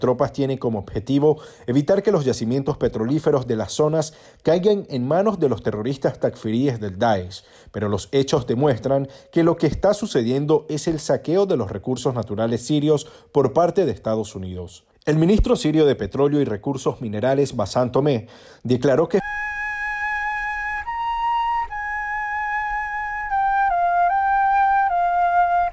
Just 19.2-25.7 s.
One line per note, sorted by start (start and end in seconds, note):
19.20 20.82 G#5
20.84 21.65 A#5
21.69 23.30 G#5
23.30 23.69 G5
23.69 24.09 F5
24.09 24.89 G5
24.89 25.70 F5